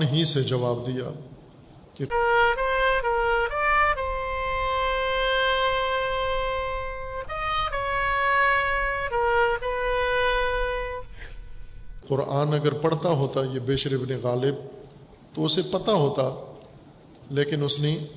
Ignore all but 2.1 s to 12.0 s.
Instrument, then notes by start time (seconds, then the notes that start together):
oboe
2.10 A#4
2.56 C5
3.02 A#4
3.49 D5
3.96 C5
7.28 D#5
7.71 C#5
9.11 A#4
9.61 B4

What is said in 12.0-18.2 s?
قرآن اگر پڑھتا ہوتا یہ بشر ابن غالب تو اسے پتہ ہوتا، لیکن اس نے